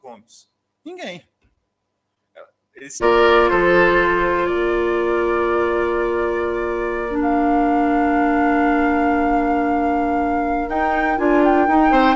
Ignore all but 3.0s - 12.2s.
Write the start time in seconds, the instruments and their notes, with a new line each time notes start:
3.00 bassoon A#3, clarinet F4, oboe A#4, flute D5
3.49 bassoon F3, oboe A4, flute C5
4.46 bassoon A#3, oboe A#4, flute D5
7.10 clarinet D4
7.22 flute F5
10.68 bassoon D#4, clarinet D#4, flute G5
11.17 bassoon D4, clarinet F4, flute G#5
11.44 flute G5
11.67 clarinet D#4, bassoon D#4
11.91 bassoon C4, oboe C5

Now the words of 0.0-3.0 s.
Gomes? Ninguém. Eles